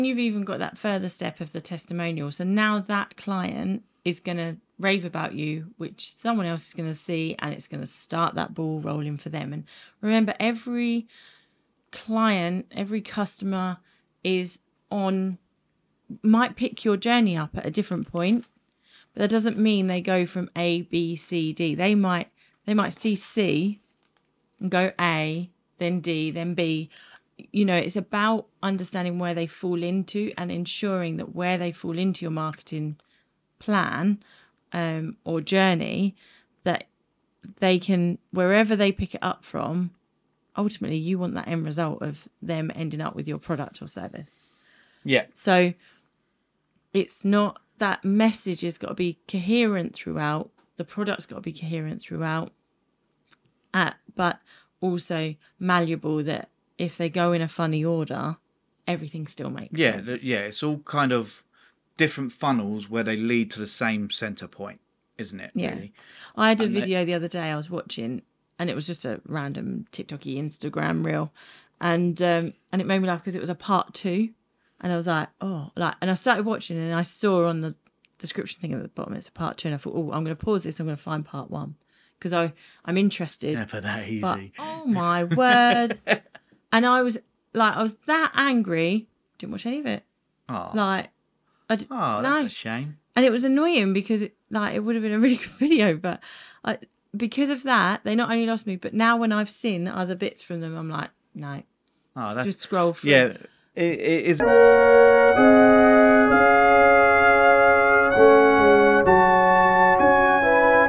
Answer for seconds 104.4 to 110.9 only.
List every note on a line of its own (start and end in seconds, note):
104.40 105.34 A#3
104.40 105.32 A#4
104.40 105.35 C#5
104.40 106.30 F#5
105.35 106.29 C4
105.35 108.12 G#4
105.35 106.27 D#5
106.27 108.15 C#4
106.27 110.42 C#5
106.27 108.10 F5
108.10 108.57 A3
108.10 109.05 C#4
108.10 109.02 F#5
108.57 109.03 G#3
109.05 109.98 F#3
109.05 110.42 F#4
109.05 109.98 A5
109.98 110.89 C#4
109.98 110.89 G#5
110.42 110.88 E4
110.42 110.88 B4